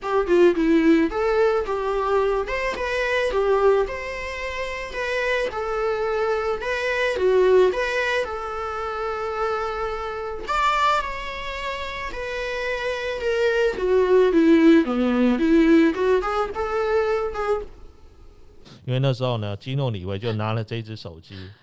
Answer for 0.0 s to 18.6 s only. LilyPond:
\new Staff \with { instrumentName = "viola" } { \time 4/4 \tempo 4 = 109 g'8 f'8 e'4 a'4 g'4~ | g'8 c''8 b'4 g'4 c''4~ | c''4 b'4 a'2 | b'4 fis'4 b'4 a'4~ |
a'2. d''4 | cis''2 b'2 | ais'4 fis'4 e'4 b4 | e'4 fis'8 gis'8 a'4. gis'8 | }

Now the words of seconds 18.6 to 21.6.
因为那时候呢，基诺里维就拿了这只手机。